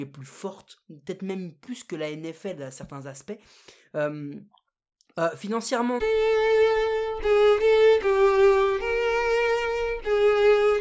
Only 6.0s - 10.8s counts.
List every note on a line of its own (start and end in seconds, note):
6.00 7.20 A4
7.22 7.60 G#4
7.60 8.00 A4
8.02 8.80 G4
8.80 10.00 A#4
10.04 10.80 G#4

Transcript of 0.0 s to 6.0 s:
plus fortes, peut-être même plus que la NFL à certains aspects. Euh, euh, financièrement